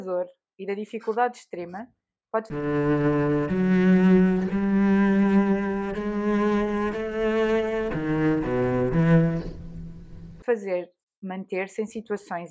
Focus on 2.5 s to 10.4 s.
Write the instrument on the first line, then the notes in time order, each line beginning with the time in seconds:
cello
2.50 D3
3.48 F#3
4.51 G3
5.94 G#3
6.92 A3
7.93 D#3
8.43 B2
8.91 E3